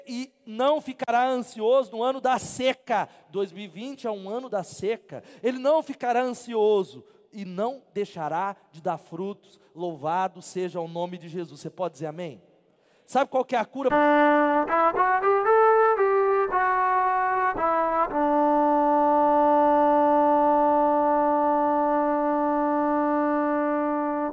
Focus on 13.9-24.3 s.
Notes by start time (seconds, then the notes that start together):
13.90 D4
14.68 E4
14.96 F#4
15.22 G4
15.45 A4
15.96 G4
16.51 F#4
17.57 E4
18.10 D4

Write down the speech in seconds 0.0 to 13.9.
e, não ficará ansioso no ano da seca. 2020 é um ano da seca. Ele não ficará ansioso e não deixará de dar frutos. Louvado seja o nome de Jesus. Você pode dizer amém? Sabe qual que é a cura